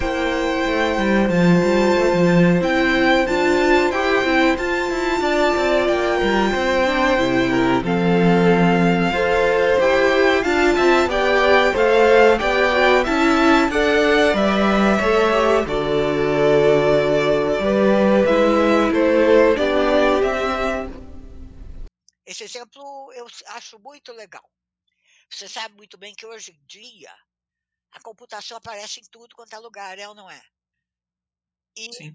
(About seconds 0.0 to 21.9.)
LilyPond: <<
  \new Staff \with { instrumentName = "violin" } { \time 4/4 \tempo 4 = 92 g''2 a''2 | g''4 a''4 g''4 a''4~ | a''4 g''2. | f''2. g''4 |
a''4 g''4 f''4 g''4 | a''4 fis''4 e''2 | d''1 | e''4 c''4 d''4 e''4 | }
  \new Staff \with { instrumentName = "violin" } { \time 4/4 c''1~ | c''1 | d''4. ais'8 c''4. ais'8 | a'2 c''2 |
f''8 e''8 d''4 c''4 d''4 | e''4 d''2 cis''4 | a'2. b'4~ | b'4 a'4 g'2 | }
  \new Staff \with { instrumentName = "viola" } { \time 4/4 e'2 f'2 | e'4 f'4 g'8 e'8 f'4~ | f'2~ f'8 d'8 e'4 | c'2 a'4 g'4 |
f'4 g'4 a'4 g'8 fis'8 | e'4 a'4 b'4 a'8 g'8 | fis'2. g'4 | e'2 d'4 c'4 | }
  \new Staff \with { instrumentName = "cello" } { \time 4/4 ais4 a8 g8 f8 g8 a16 f8. | c'4 d'4 e'8 c'8 f'8 e'8 | d'8 c'8 ais8 g8 c'4 c4 | f2 f'4 e'4 |
d'8 c'8 b4 a4 b4 | cis'4 d'4 g4 a4 | d2. g4 | gis4 a4 b4 c'4 | }
>>